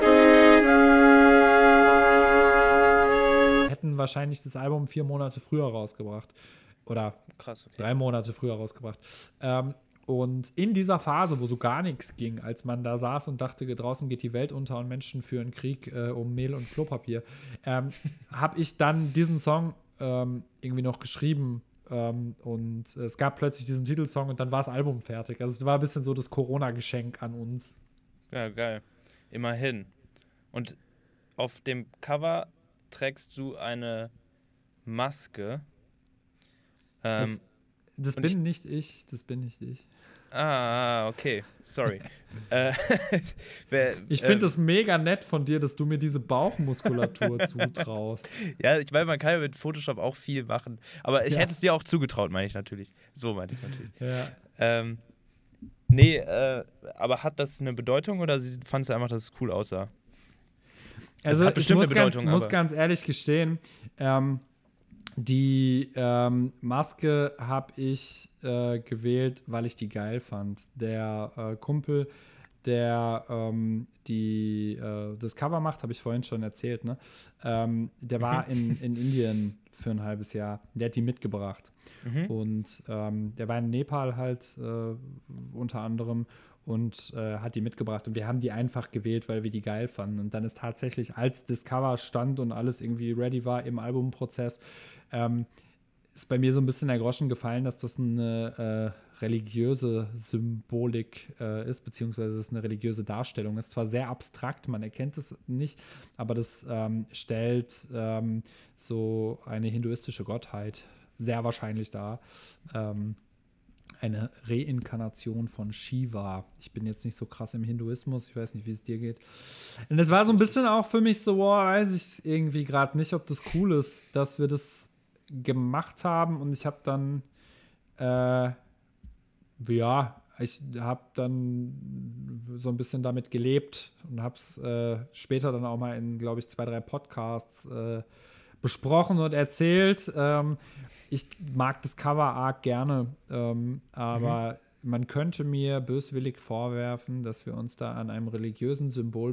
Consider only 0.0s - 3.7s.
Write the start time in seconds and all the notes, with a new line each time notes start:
0.00 C4 D#4 G#4 D#5
0.61 C#4 F5
1.85 C#3
3.07 C#5